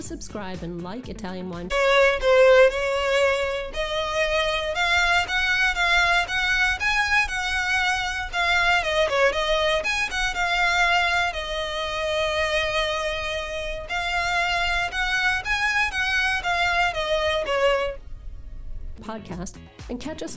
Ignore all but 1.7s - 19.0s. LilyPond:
\new Staff \with { instrumentName = "violin" } { \time 4/4 \tempo 4 = 118 cis''4 c''4 cis''2 | dis''2 f''4 fis''4 | f''4 fis''4 gis''4 fis''4~ | fis''4 f''4 dis''8 cis''8 dis''4 |
gis''8 fis''8 f''2 dis''4~ | dis''1 | f''2 fis''4 gis''4 | fis''4 f''4 dis''4 cis''4 | }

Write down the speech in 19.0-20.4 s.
Podcast and catch us